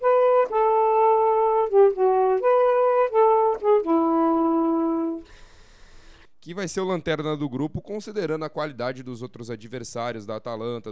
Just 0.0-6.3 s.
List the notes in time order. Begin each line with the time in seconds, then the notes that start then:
0.00 B4
0.49 A4
1.68 G4
1.93 F#4
2.40 B4
3.10 A4
3.61 G#4
3.81 E4